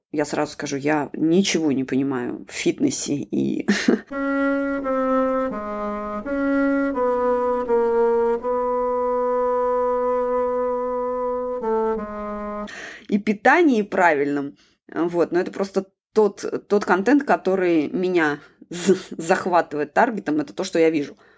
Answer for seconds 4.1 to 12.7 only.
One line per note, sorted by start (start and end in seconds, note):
4.11 4.82 C#4
4.82 5.50 C4
5.50 6.21 G#3
6.24 6.93 C#4
6.93 7.65 B3
7.66 8.38 A#3
8.41 11.60 B3
11.60 11.96 A3
11.96 12.67 G#3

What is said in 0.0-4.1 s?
Я сразу скажу, я ничего не понимаю в фитнесе и,